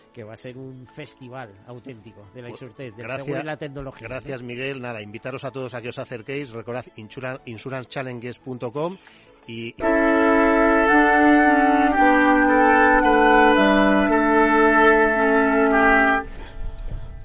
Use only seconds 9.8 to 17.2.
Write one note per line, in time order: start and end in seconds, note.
9.80 10.88 C#4
9.80 10.88 E4
9.80 11.91 A4
9.80 10.87 E5
10.87 11.41 D4
10.87 11.97 D4
10.87 11.94 F#5
11.44 11.95 C#4
11.91 15.14 D4
11.91 12.44 G4
11.91 13.00 G5
11.97 13.03 B3
12.48 13.02 A4
13.00 13.57 A3
13.00 14.09 B4
13.00 13.53 F#5
13.55 14.08 G3
13.55 16.22 E5
14.08 16.22 A3
14.08 15.70 A4
15.14 16.22 C#4
15.71 16.24 G4